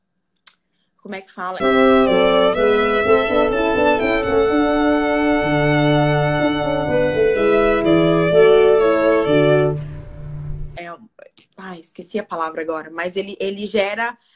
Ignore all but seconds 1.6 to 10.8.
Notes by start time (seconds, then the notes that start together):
1.60 C4 G4 E5
2.06 F#3 A4 D5
2.53 G#3 B3 B4 E5
3.03 A3 C4 A4
3.28 B3 D4
3.50 C#4 E4 A5
3.74 B3 D4
3.98 C#4 E4 G5
4.22 A3 C#4 F#5
4.47 D4
5.42 D3
6.40 D4
6.63 C#4
6.87 B3 B4
7.14 A3
7.34 G#3 E4 E5
7.83 E3 G#4 D5
8.30 A3 F#4 A4
8.79 E4 C#5
9.25 D3 F#4 D5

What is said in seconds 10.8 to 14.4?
É, ai, esqueci a palavra agora, mas ele, ele gera